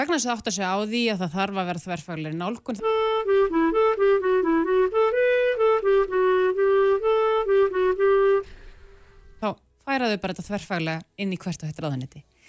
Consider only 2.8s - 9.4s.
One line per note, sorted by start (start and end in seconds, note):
2.80 3.25 A4
3.25 3.48 G4
3.49 3.72 E4
3.72 3.95 A4
3.97 4.20 G4
4.20 4.42 F#4
4.42 4.64 E4
4.64 4.87 F#4
4.91 5.12 A4
5.12 5.57 B4
5.57 5.80 A4
5.82 6.05 G4
6.07 6.53 F#4
6.53 7.00 G4
7.00 7.45 A4
7.45 7.69 G4
7.70 7.93 F#4
7.95 8.42 G4